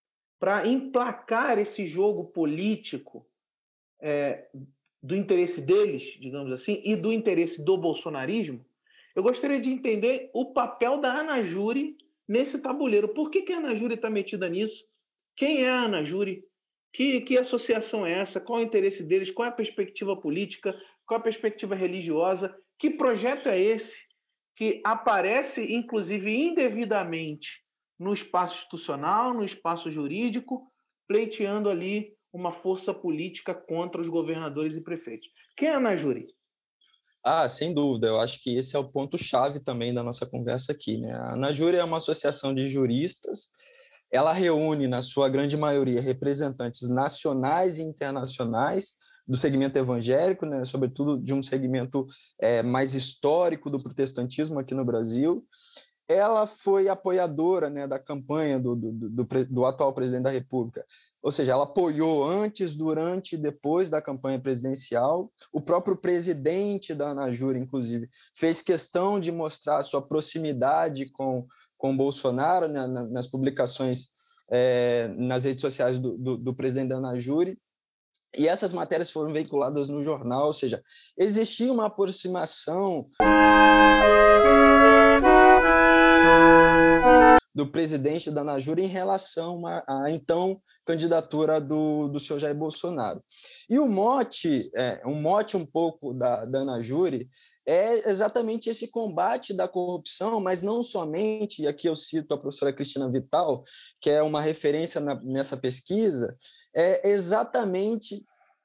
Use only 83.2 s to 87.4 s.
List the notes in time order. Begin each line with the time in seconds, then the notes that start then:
83.20 G#3 D#4 C5 G#5
84.00 G#4 D#5
84.38 C#4 C#5 E5
84.80 A4
85.20 D#4 F#4 B4 F#5
85.61 E4 G#5
86.22 E3
87.00 B3 D#4 F#5
87.19 A4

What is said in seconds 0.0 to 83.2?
para emplacar esse jogo político é, do interesse deles, digamos assim, e do interesse do bolsonarismo, eu gostaria de entender o papel da Anajure nesse tabuleiro. Por que, que a Anajure está metida nisso? Quem é a Anajure? Que, que associação é essa? Qual é o interesse deles? Qual é a perspectiva política? Qual é a perspectiva religiosa? Que projeto é esse que aparece, inclusive, indevidamente no espaço institucional, no espaço jurídico, pleiteando ali uma força política contra os governadores e prefeitos? Quem é a Anajure? Ah, sem dúvida. Eu acho que esse é o ponto-chave também da nossa conversa aqui. Né? A Najúria é uma associação de juristas. Ela reúne, na sua grande maioria, representantes nacionais e internacionais do segmento evangélico, né, sobretudo de um segmento é, mais histórico do protestantismo aqui no Brasil. Ela foi apoiadora né, da campanha do, do, do, do atual presidente da República, ou seja, ela apoiou antes, durante e depois da campanha presidencial. O próprio presidente da Anajura, inclusive, fez questão de mostrar sua proximidade com, com Bolsonaro né, nas publicações é, nas redes sociais do, do, do presidente da Anajure. E essas matérias foram veiculadas no jornal, ou seja, existia uma aproximação